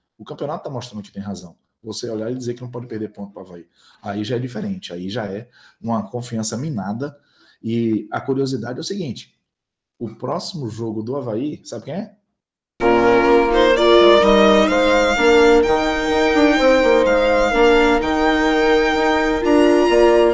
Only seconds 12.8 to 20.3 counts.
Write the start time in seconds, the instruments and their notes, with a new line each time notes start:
12.80 bassoon A#2, viola C#4, horn F4, violin A#4
13.26 bassoon A#3
13.49 viola D#4, violin C5
13.76 viola F4, horn A#4, violin D5
14.00 bassoon G#3
14.19 bassoon G3, viola D#4, violin D#5
14.67 bassoon G#3, horn C5, violin F5
15.16 bassoon A#3, viola D4, horn A#4
15.62 bassoon D#3, viola D#4, violin G5
16.09 bassoon D#4
16.34 bassoon D4
16.56 bassoon C4, horn C5
16.83 bassoon A#3
17.05 bassoon G#3, violin F5
17.50 bassoon A#3, viola D4, horn A#4
18.00 bassoon D#3, viola D#4, violin G5
18.94 bassoon D#4
19.41 bassoon D4, viola F4, violin A#5
19.89 bassoon A#3, horn D5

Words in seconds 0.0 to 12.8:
O campeonato está mostrando que tem razão. Você olhar e dizer que não pode perder ponto para o Havaí. Aí já é diferente, aí já é uma confiança minada. E a curiosidade é o seguinte: o próximo jogo do Havaí, sabe quem é?